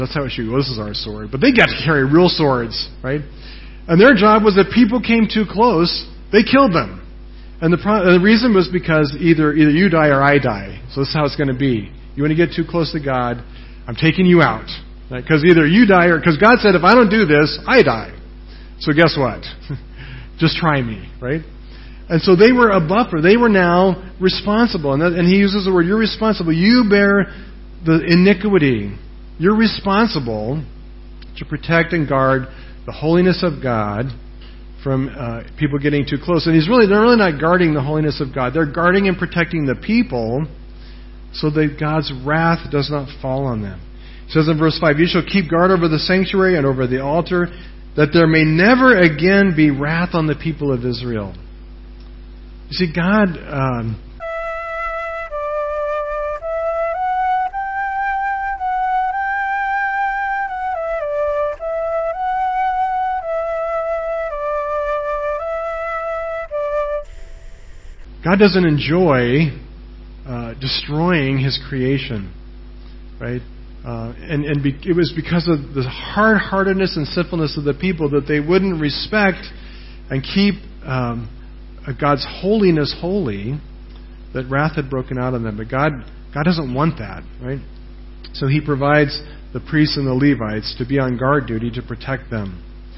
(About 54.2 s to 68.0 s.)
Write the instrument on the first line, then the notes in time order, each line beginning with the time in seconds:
flute
54.20 E5
55.30 D5
56.40 E5
56.93 F#5
57.51 G5
58.58 F#5
59.12 G5
60.48 F#5
60.75 E5
61.00 D5
61.59 E5
62.12 F#5
63.21 E5
64.30 D5
65.38 E5
66.50 D5